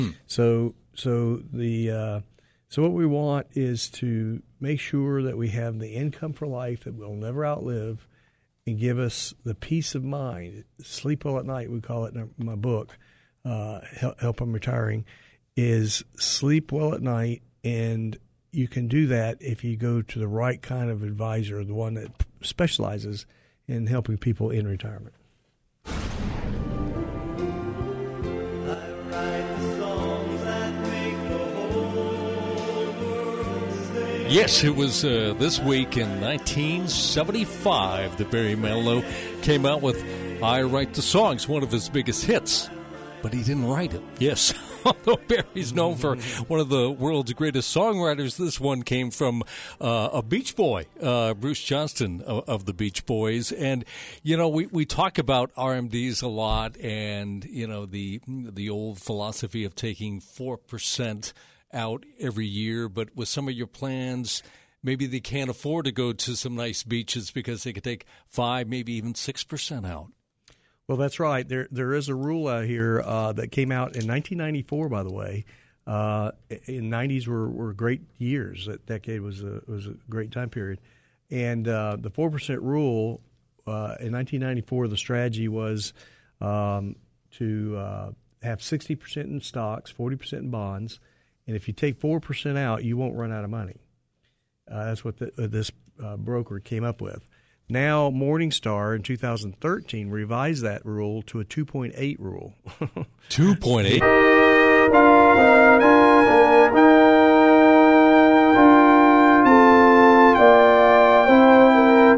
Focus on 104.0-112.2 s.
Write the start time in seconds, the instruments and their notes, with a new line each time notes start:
104.00 tuba D#4, trombone G4, horn A#4, trumpet D#5
104.90 tuba D4, trombone F4, trumpet F5
105.36 tuba C4, trombone D#4
105.79 tuba D4, trombone F4, trumpet G#5
106.25 tuba A#3, trombone D4
106.73 tuba D#4, trombone D#4, trumpet G5
108.55 tuba D4, trombone F4
109.44 tuba C4, horn A4, trumpet A5
110.34 tuba A#3, horn D5, trumpet G5
111.26 tuba C4, trombone E4, horn C5
111.74 horn A#4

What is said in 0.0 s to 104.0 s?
So so the uh, so what we want is to make sure that we have the income for life that we'll never outlive, and give us the peace of mind. Sleep well at night, we call it in my book. Uh, help, I'm retiring is sleep well at night, and you can do that if you go to the right kind of advisor, the one that specializes in helping people in retirement. Yes, it was uh, this week in 1975 that Barry Manilow came out with I Write the Songs, one of his biggest hits. But he didn't write it. Yes. Although Barry's known for one of the world's greatest songwriters, this one came from uh, a Beach Boy, uh, Bruce Johnston of, of the Beach Boys. And, you know, we, we talk about RMDs a lot and, you know, the, the old philosophy of taking 4% out every year, but with some of your plans, maybe they can't afford to go to some nice beaches because they could take five, maybe even six percent out. Well, that's right. There there is a rule out here uh, that came out in 1994, by the way, Uh, in '90s were, were great years. That decade was a was a great time period, and uh, the four percent rule uh, in 1994. The strategy was um, to uh, have 60 percent in stocks, 40 percent in bonds, and if you take four percent out, you won't run out of money. Uh, that's what the, this broker came up with. Now, Morningstar in 2013 revised that rule to a 2.8 rule. 2.8?